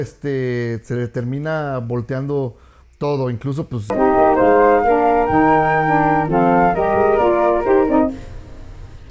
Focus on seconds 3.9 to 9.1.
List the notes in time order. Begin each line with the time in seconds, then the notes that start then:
3.90 C4 D#4 D#5
3.97 G4
4.17 A#3
4.35 G#3 C5 F5
4.84 A#3 D4 A#4
5.26 D#3 D#4 G5
5.85 D4
6.27 F3 C4 A4 F5
6.74 G3 G4 A#4 D#5
6.94 G#3
7.18 A#3 F4 D5
7.64 D#4 G4 C5
7.87 C4 D#4 D5
7.98 D#5